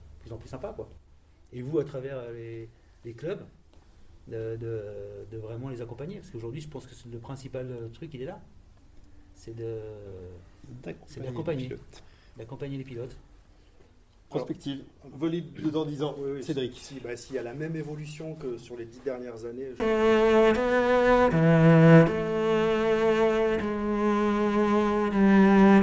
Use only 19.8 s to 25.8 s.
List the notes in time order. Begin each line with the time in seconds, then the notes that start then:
19.80 A3
20.55 B3
21.32 E3
22.06 A3
23.60 G#3
25.11 G3